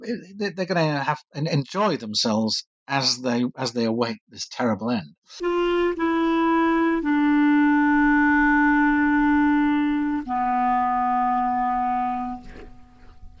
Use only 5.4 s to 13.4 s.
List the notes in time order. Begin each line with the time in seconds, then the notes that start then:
5.40 F4
5.96 E4
7.02 D4
10.26 B3